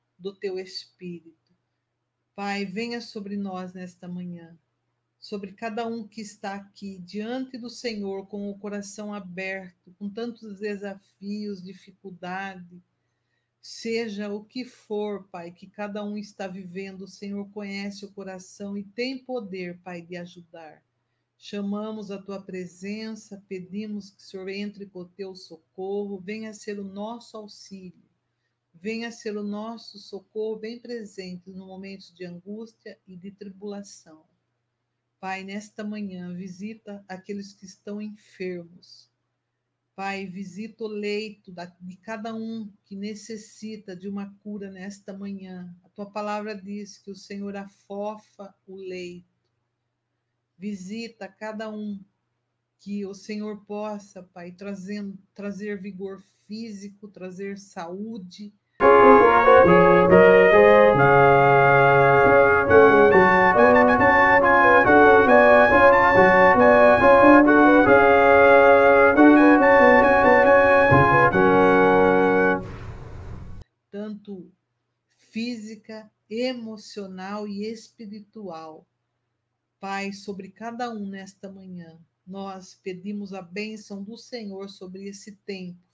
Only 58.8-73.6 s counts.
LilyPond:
<<
  \new Staff \with { instrumentName = "trumpet" } { \time 4/4 \tempo 4 = 139 cis''2. dis''4~ | dis''4 f''2.~ | f''4 fis''4 a''4 gis''8 a''16 gis''16 | a''4 gis''4 fis''4 gis''4~ |
gis''8 a''4. gis''2 | fis''4 f''2. | fis''8 gis''8 a''4 gis''8 a''8 gis''4~ | gis''4 fis''2. | }
  \new Staff \with { instrumentName = "horn" } { \time 4/4 gis'4 ais'8 c''8 cis''2 | c''4 cis''2.~ | cis''2. d''4 | cis''4. b'8 a'4 d''4 |
cis''2 d''4 cis''4 | a'8 b'8 cis''2. | a'8 b'8 cis''2.~ | cis''8 b'8 ais'2. | }
  \new Staff \with { instrumentName = "trombone" } { \time 4/4 f'4. fis'8 gis'4 ais'4 | gis'1~ | gis'4 cis'4 fis'2~ | fis'4 f'4 fis'2 |
f'4 fis'2 f'4 | fis'4 gis'2. | fis'1 | f'4 cis'2. | }
  \new Staff \with { instrumentName = "tuba" } { \time 4/4 cis'8 c'8 ais4 f4 fis4 | gis4 cis2. | cis'4 a8 gis8 fis4 b4 | cis'2 d'8 cis'8 b4 |
cis'4 fis4 b4 cis'8 d'8~ | d'4 cis'2. | d'4 cis'8 b8 cis'8 b8 cis'4 | cis4 fis2. | }
>>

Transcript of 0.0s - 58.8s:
do teu Espírito. Pai, venha sobre nós nesta manhã, sobre cada um que está aqui diante do Senhor com o coração aberto, com tantos desafios, dificuldade, seja o que for, Pai, que cada um está vivendo, o Senhor conhece o coração e tem poder, Pai, de ajudar. Chamamos a tua presença, pedimos que o Senhor entre com o teu socorro, venha ser o nosso auxílio, venha ser o nosso socorro bem presente no momento de angústia e de tribulação. Pai, nesta manhã, visita aqueles que estão enfermos. Pai, visita o leito de cada um que necessita de uma cura nesta manhã. A tua palavra diz que o Senhor afofa o leito Visita cada um que o Senhor possa, Pai, trazendo, trazer vigor físico, trazer saúde,